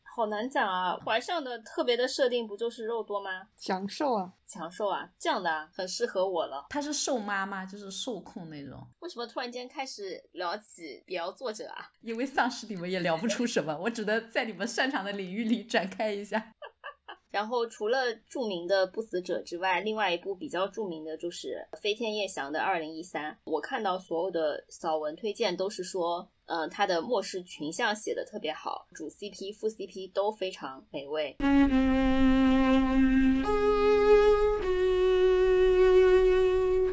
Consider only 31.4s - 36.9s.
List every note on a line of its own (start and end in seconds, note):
31.40 31.69 C#4
31.69 33.44 C4
33.44 34.60 G#4
34.63 36.93 F#4